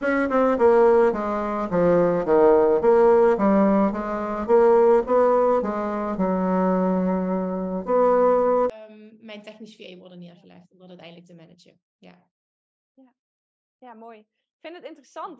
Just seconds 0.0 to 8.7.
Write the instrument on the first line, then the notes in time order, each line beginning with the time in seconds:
bassoon
0.01 C#4
0.29 C4
0.58 A#3
1.12 G#3
1.70 F3
2.25 D#3
2.81 A#3
3.37 G3
3.92 G#3
4.47 A#3
5.06 B3
5.62 G#3
6.17 F#3
7.85 B3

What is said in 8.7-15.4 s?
um, mijn technisch VA worden neergelegd om dat uiteindelijk te managen. Ja. ja. Ja, mooi. Ik vind het interessant.